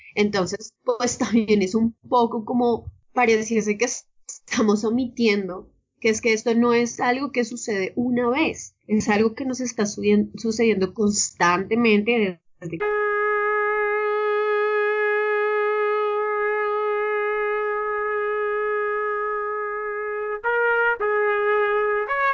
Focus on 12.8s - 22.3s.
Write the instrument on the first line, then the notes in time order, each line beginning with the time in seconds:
trumpet
12.80 G#4
20.44 A#4
21.00 G#4
22.07 C#5